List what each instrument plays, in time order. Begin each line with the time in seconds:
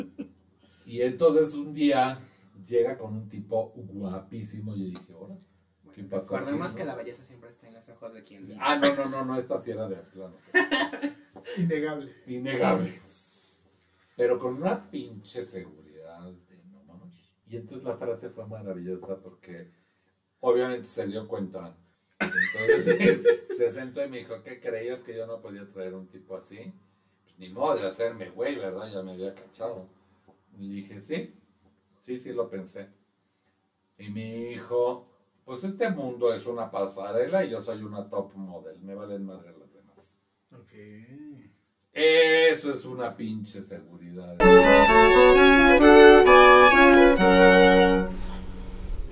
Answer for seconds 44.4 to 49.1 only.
44.40 bassoon F#3, horn C#4, viola A4, violin A5
44.63 bassoon G#3, viola B4
44.87 bassoon A3, horn F#4, viola C#5
45.13 bassoon B3
45.34 bassoon C#4, violin G#5
45.56 horn F4
45.69 viola B4
45.77 bassoon D4, horn F#4, viola A4, violin F#5
46.24 bassoon B3, viola D5, violin G#5
46.70 bassoon C#4, horn F4, viola C#5
46.95 viola B4
47.14 bassoon F#3, horn C#4, viola A#4, violin F#5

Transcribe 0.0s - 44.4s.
y entonces un día llega con un tipo guapísimo y yo dije, ahora, ¿qué pasó? Recordemos no?" que la belleza siempre está en los ojos de quien. Ah, no, no, no, no, esta sí era de plano. Innegable. Innegable. Pero con una pinche seguridad de no mames. Y entonces la frase fue maravillosa porque obviamente se dio cuenta. Entonces se sentó y me dijo, ¿qué creías que yo no podía traer un tipo así? Pues ni modo de hacerme güey, ¿verdad? Ya me había cachado. Y dije, sí, sí, sí lo pensé. Y me dijo, pues este mundo es una pasarela y yo soy una top model, me valen madre las demás. Ok. Eso es una pinche seguridad